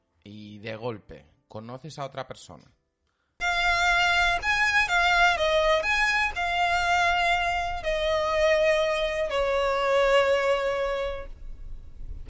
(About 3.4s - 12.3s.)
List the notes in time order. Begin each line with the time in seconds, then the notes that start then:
3.40 F5
4.42 G#5
4.88 F5
5.37 D#5
5.82 G#5
6.35 F5
7.83 D#5
9.29 C#5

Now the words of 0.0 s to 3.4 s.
y de golpe conoces a otra persona